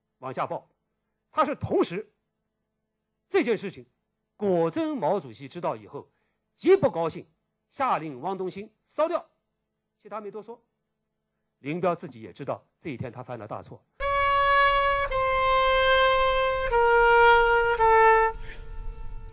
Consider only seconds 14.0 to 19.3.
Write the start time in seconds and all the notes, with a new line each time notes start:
14.00 C#5
15.10 C5
16.70 A#4
17.78 A4